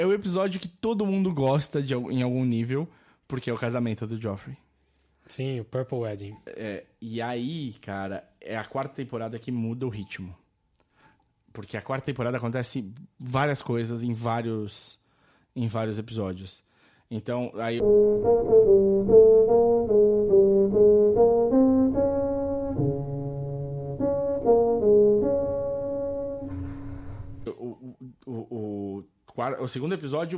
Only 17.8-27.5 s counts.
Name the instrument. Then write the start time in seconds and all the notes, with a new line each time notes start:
tuba
17.80 G#3
18.23 A#3
18.47 A3
18.65 G3
19.08 A3
19.47 A#3
19.87 G#3
20.29 G3
20.73 G#3
21.16 A#3
21.50 C4
21.94 C#4
22.77 C#3
23.99 C#4
24.45 A#3
24.80 G#3
25.21 C#4